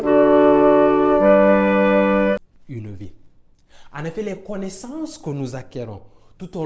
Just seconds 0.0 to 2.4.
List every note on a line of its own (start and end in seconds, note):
0.00 1.18 D3
0.00 2.35 D4
0.00 1.20 F#4
0.00 2.37 D5
1.19 2.37 G3
1.19 2.37 B4